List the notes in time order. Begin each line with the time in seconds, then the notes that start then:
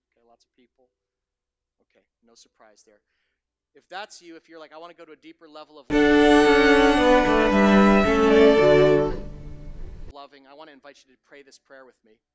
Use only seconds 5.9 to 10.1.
5.90 D4 A4 F#5
6.45 C#4
6.97 B3 B4
7.27 A3
7.50 G3 E5
8.04 A3 C#4 A4
8.29 D5
8.57 D3 F#4